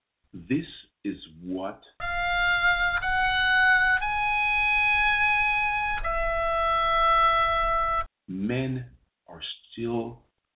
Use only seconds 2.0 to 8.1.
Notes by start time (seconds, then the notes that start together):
2.00 F5
3.01 F#5
4.00 G#5
6.03 E5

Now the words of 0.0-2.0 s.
this is what